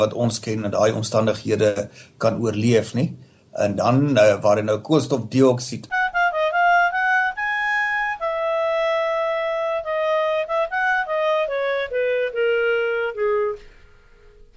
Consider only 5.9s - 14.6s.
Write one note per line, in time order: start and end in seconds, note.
5.90 6.11 F#5
6.13 6.32 F5
6.32 6.52 D#5
6.52 6.91 F5
6.91 7.32 F#5
7.36 8.18 G#5
8.19 9.83 E5
9.83 10.45 D#5
10.47 10.68 E5
10.70 11.06 F#5
11.06 11.47 D#5
11.47 11.89 C#5
11.90 12.32 B4
12.33 13.14 A#4
13.14 13.56 G#4